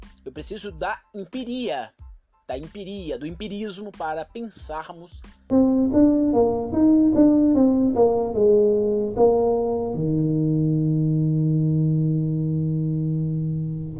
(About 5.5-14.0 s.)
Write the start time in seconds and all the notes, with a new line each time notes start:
5.50 C4
5.93 D4
6.33 A#3
6.72 D#4
7.15 D4
7.54 C4
7.95 A#3
8.34 G#3
9.16 A#3
9.94 D#3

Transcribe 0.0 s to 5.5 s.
eu preciso da empiria, da empiria, do empirismo para pensarmos